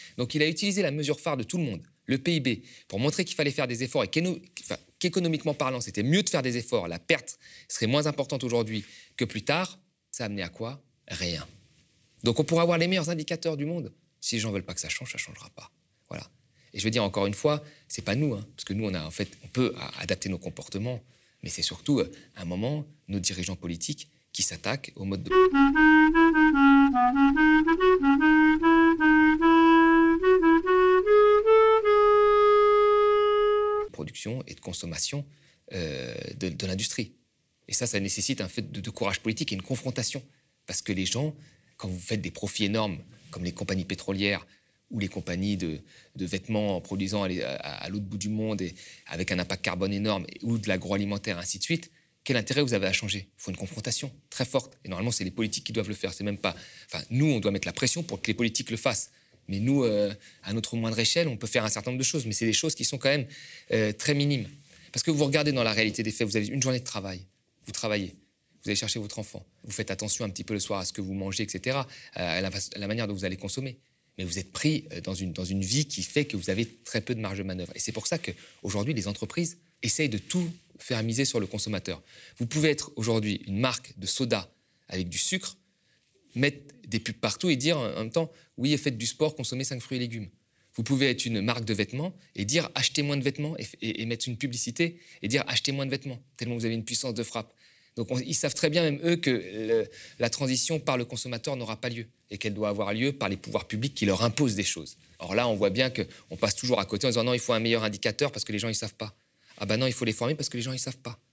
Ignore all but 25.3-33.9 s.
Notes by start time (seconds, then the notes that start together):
25.30 F#4
25.51 C#4
25.72 D#4
26.11 E4
26.31 D#4
26.52 C#4
26.91 B3
27.12 C#4
27.33 D#4
27.64 E4
27.77 F#4
27.98 C#4
28.17 D#4
28.59 E4
28.96 D#4
29.38 E4
30.19 F#4
30.39 E4
30.63 F#4
31.03 G#4
31.42 A4
31.82 G#4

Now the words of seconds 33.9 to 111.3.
production et de consommation euh, de, l'industrie. Et ça, ça nécessite un fait de, courage politique et une confrontation. Parce que les gens, quand vous faites des profits énormes, comme les compagnies pétrolières ou les compagnies de, vêtements en produisant à, l'autre bout du monde et avec un impact carbone énorme, ou de l'agroalimentaire, ainsi de suite, quel intérêt vous avez à changer? Il faut une confrontation très forte. Et normalement, c'est les politiques qui doivent le faire. C'est même pas. Enfin, nous, on doit mettre la pression pour que les politiques le fassent. Mais nous, euh, à notre moindre échelle, on peut faire un certain nombre de choses. Mais c'est des choses qui sont quand même euh, très minimes. Parce que vous regardez dans la réalité des faits, vous avez une journée de travail, vous travaillez, vous allez chercher votre enfant, vous faites attention un petit peu le soir à ce que vous mangez, etc., à la, manière dont vous allez consommer. Mais vous êtes pris euh, dans une, dans une vie qui fait que vous avez très peu de marge de manœuvre. Et c'est pour ça qu'aujourd'hui, les entreprises essayent de tout faire miser sur le consommateur. Vous pouvez être aujourd'hui une marque de soda avec du sucre, mettre des pubs partout et dire en même temps, oui, faites du sport, consommez 5 fruits et légumes. Vous pouvez être une marque de vêtements et dire achetez moins de vêtements et, mettre une publicité et dire achetez moins de vêtements, tellement vous avez une puissance de frappe. Donc ils savent très bien, même eux, que la transition par le consommateur n'aura pas lieu et qu'elle doit avoir lieu par les pouvoirs publics qui leur imposent des choses. Or là, on voit bien qu'on passe toujours à côté en disant non, il faut un meilleur indicateur parce que les gens ne savent pas. Ah ben non, il faut les former parce que les gens ne savent pas.